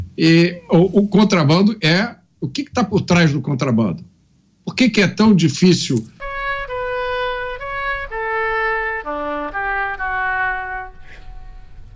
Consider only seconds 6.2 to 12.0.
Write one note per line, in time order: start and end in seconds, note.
6.20 6.68 C#5
6.68 7.59 B4
7.59 8.07 C#5
8.10 9.04 A4
9.04 9.51 D4
9.52 9.97 G4
9.97 10.93 F#4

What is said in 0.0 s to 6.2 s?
E o, o, contrabando é. O que está por trás do contrabando? Por que, que é tão difícil